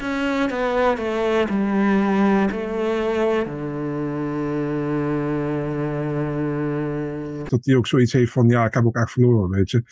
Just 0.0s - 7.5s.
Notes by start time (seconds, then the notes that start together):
0.00 C#4
0.50 B3
0.97 A3
1.49 G3
2.51 A3
3.45 D3